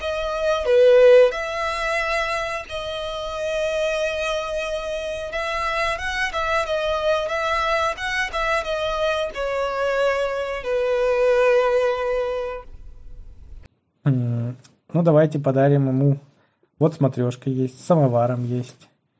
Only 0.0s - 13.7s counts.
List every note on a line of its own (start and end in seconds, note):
0.00 0.65 D#5
0.65 1.31 B4
1.31 2.65 E5
2.69 5.32 D#5
5.32 5.98 E5
5.98 6.32 F#5
6.32 6.65 E5
6.66 7.28 D#5
7.28 7.95 E5
7.97 8.30 F#5
8.32 8.63 E5
8.63 9.30 D#5
9.34 10.63 C#5
10.63 12.63 B4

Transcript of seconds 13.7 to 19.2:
«М, Ну, давайте подарим ему. Вот смотрешка есть, с самоваром есть,